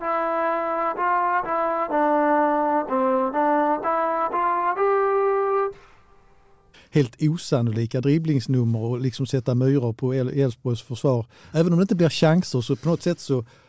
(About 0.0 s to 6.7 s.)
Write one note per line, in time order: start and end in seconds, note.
0.00 0.95 E4
0.96 1.43 F4
1.44 1.90 E4
1.90 2.85 D4
2.88 3.32 C4
3.32 3.79 D4
3.83 4.31 E4
4.32 4.76 F4
4.76 5.71 G4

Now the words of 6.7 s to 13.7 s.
helt osannolika dribblingsnummer och liksom sätta myror på Elfsborgs försvar. Även om det inte blir chanser så på något sätt så